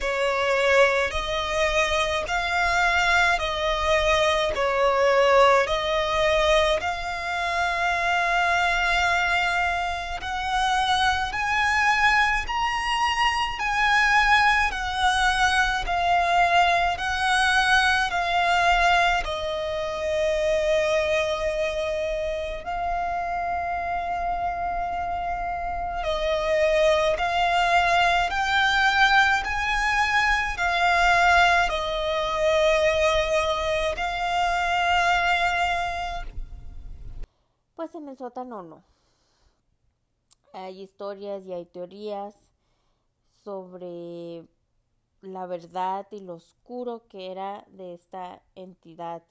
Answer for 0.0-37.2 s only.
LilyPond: \new Staff \with { instrumentName = "violin" } { \time 4/4 \tempo 4 = 53 cis''4 dis''4 f''4 dis''4 | cis''4 dis''4 f''2~ | f''4 fis''4 gis''4 ais''4 | gis''4 fis''4 f''4 fis''4 |
f''4 dis''2. | f''2. dis''4 | f''4 g''4 gis''4 f''4 | dis''2 f''2 | }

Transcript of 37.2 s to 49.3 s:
pues en el sótano no. Hay historias y hay teorías sobre la verdad y lo oscuro que era de esta entidad